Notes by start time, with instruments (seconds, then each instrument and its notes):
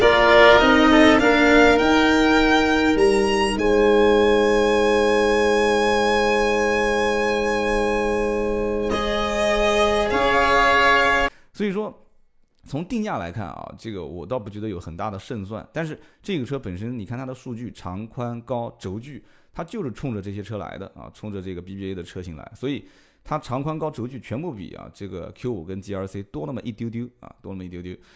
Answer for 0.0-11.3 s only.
0.00 tuba A#3, cello F4, oboe A#4, violin D5
0.57 tuba C4, cello D#4, violin D#5
0.90 oboe A4
1.18 tuba A#3, cello D4, oboe A#4, violin F5
1.77 cello D#4, tuba D#4, violin G5
2.95 tuba G3, violin A#5
3.57 tuba G#3, oboe C5, violin G#5
8.89 cello G#4, violin D#5
10.10 tuba C#4, oboe C#5, violin F5